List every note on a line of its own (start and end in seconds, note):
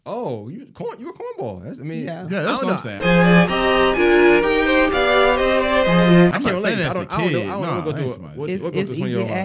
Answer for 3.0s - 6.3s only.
3.00 3.48 F3
3.00 3.48 G#4
3.00 3.23 C5
3.00 3.48 G#5
3.23 3.47 D5
3.48 3.95 C4
3.48 3.96 G4
3.48 3.96 D#5
3.48 3.93 A#5
3.93 4.43 D4
3.93 4.41 F4
3.93 4.65 A#4
3.93 4.41 G#5
4.41 4.90 D#4
4.41 5.83 G4
4.41 4.90 G5
4.65 4.88 C5
4.92 5.39 B3
4.92 5.34 D5
4.92 5.37 F5
5.34 5.86 C4
5.34 6.28 C5
5.34 5.61 D#5
5.62 5.83 D5
5.83 6.31 F3
5.83 6.07 G#4
5.83 6.30 D#5
6.07 6.31 F4